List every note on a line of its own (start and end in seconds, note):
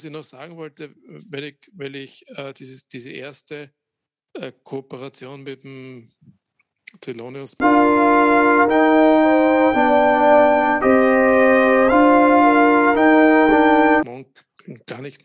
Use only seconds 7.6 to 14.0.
7.60 8.64 D4
7.60 8.68 F4
7.60 9.21 A#4
7.60 8.67 F5
8.64 9.72 D#4
8.64 9.74 D#4
8.64 10.81 G5
9.22 9.76 C5
9.74 10.81 B3
9.74 10.81 D4
9.74 10.83 D5
10.81 11.90 C4
10.81 11.88 G4
10.81 12.43 C5
10.81 11.88 D#5
11.88 12.94 D4
11.88 12.95 F4
11.88 12.95 F5
12.43 14.03 A#4
12.94 14.02 D#4
12.94 13.48 D#4
12.94 14.03 G5
13.50 14.03 D4